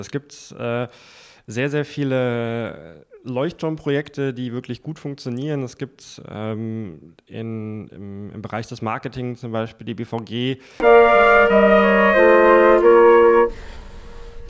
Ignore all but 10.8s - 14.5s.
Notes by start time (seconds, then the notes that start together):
10.80 A#3 A#4 D5 F5
11.14 G#3
11.48 G3 D#5
11.82 C#5
12.13 A3 F4 C5
12.81 A#3 A#4 C#5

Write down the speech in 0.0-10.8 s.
Es gibt äh, sehr, sehr viele Leuchtturmprojekte, die wirklich gut funktionieren. Es gibt ähm, in, im, im, Bereich des Marketing zum Beispiel die BVG,